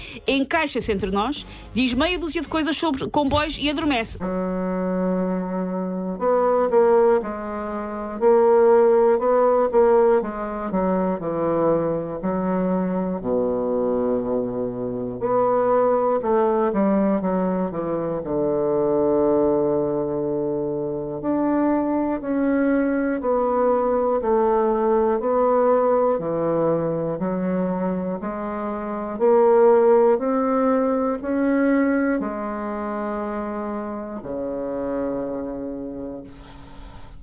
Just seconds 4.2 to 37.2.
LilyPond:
\new Staff \with { instrumentName = "bassoon" } { \time 4/4 \tempo 4 = 60 fis2 b8 ais8 gis4 | ais4 b8 ais8 gis8 fis8 e4 | fis4 b,2 b4 | a8 g8 fis8 e8 d2~ |
d4 d'4 cis'4 b4 | a4 b4 e4 fis4 | gis4 ais4 c'4 cis'4 | gis2 cis2 | }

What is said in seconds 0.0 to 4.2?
encaixa-se entre nós, diz meia dúzia de coisas sobre comboios e adormece.